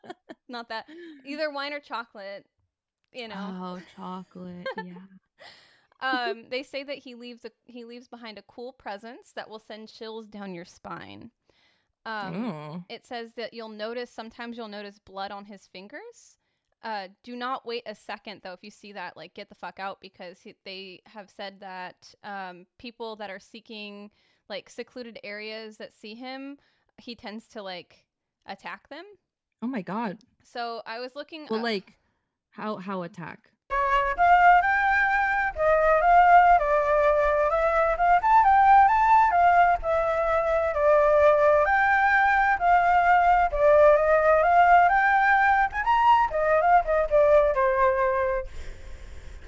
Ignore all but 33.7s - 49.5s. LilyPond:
\new Staff \with { instrumentName = "flute" } { \time 4/4 \tempo 4 = 130 cis''4 f''4 g''2 | dis''4 f''4~ f''16 d''4.~ d''16~ | d''16 e''4 f''8 a''8 g''4 a''8.~ | a''16 f''4 e''2 d''8.~ |
d''4~ d''16 g''2 f''8.~ | f''4~ f''16 d''4 dis''4 f''8.~ | f''16 g''4.~ g''16 gis''16 ais''4 dis''8. | f''8 dis''8 d''4 c''2 | }